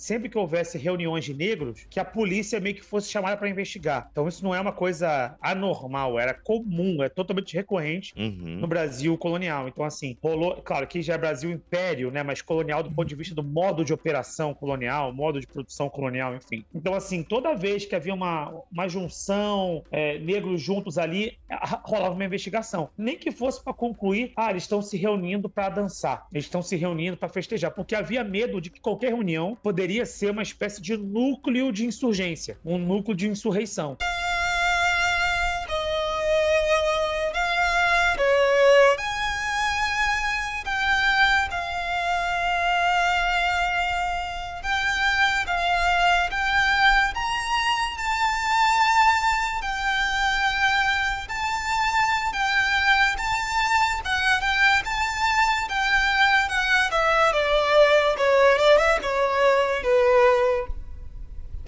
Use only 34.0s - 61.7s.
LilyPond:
\new Staff \with { instrumentName = "violin" } { \time 4/4 \tempo 4 = 72 f''2 dis''2 | f''4 cis''4 gis''2 | g''4 f''2.~ | f''8. g''4 f''4 g''4 ais''16~ |
ais''8. a''2 g''4~ g''16~ | g''8. a''4~ a''16 g''4 a''4 | fis''8 g''8 a''4 g''4 fis''8 e''8 | d''4 cis''8 d''16 e''16 cis''4 b'4 | }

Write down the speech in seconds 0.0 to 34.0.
Sempre que houvesse reuniões de negros, que a polícia meio que fosse chamada para investigar. Então isso não é uma coisa anormal, era comum, é totalmente recorrente uhum. no Brasil colonial colonial. Então, assim, rolou. Claro que já é Brasil Império, né? Mas colonial do ponto de vista do modo de operação colonial, modo de produção colonial, enfim. Então, assim, toda vez que havia uma, uma junção, é, negros juntos ali, rolava uma investigação. Nem que fosse para concluir, ah, eles estão se reunindo para dançar, eles estão se reunindo para festejar, porque havia medo de que qualquer reunião poderia ser uma espécie de núcleo de insurgência, um núcleo de insurreição.